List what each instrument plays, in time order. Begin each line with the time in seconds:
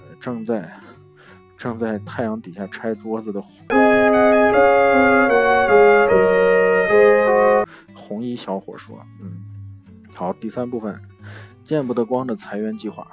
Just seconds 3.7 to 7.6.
3.70 tuba C4, trombone G#4, horn D#5, trumpet G#5
4.12 trumpet F#5
4.32 trumpet G#5
4.52 tuba C#4, horn C#5, trumpet F5
4.92 tuba C4
5.27 tuba A#3, trombone F#4, trumpet F#5
5.68 tuba G#3, trombone G#4, trumpet F5
6.08 tuba F#3, trombone A#4, trumpet D#5
6.88 tuba G#3, trombone G#4, horn C5
7.26 trombone F#4